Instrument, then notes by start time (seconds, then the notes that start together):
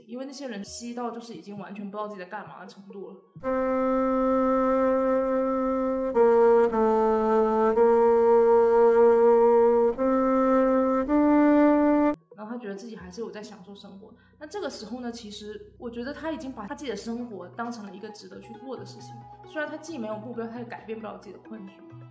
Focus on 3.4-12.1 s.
bassoon
3.42 C4
6.13 A#3
6.71 A3
7.74 A#3
9.97 C4
11.06 D4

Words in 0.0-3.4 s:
因为那些人吸到就是已经完全不知道自己在干嘛的程度了。